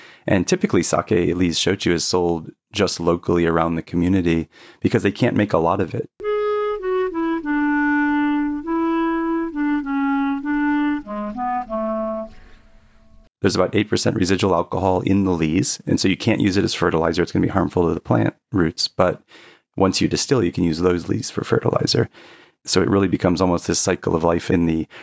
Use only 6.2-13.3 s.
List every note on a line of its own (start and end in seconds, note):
6.20 6.79 G#4
6.79 7.09 F#4
7.10 7.41 E4
7.41 8.62 D4
8.62 9.51 E4
9.51 9.81 D4
9.81 10.41 C#4
10.41 11.01 D4
11.02 11.32 G#3
11.33 11.64 B3
11.67 12.27 A3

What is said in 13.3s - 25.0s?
There's about 8% residual alcohol in the lees, and so you can't use it as fertilizer. It's going to be harmful to the plant roots, but once you distill, you can use those lees for fertilizer. So it really becomes almost this cycle of life in the